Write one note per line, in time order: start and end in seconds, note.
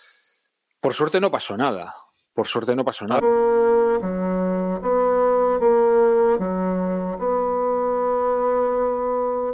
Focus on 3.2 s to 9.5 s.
3.20 3.99 A#3
4.01 4.80 F#3
4.81 5.59 B3
5.59 6.38 A#3
6.38 7.17 F#3
7.18 9.53 B3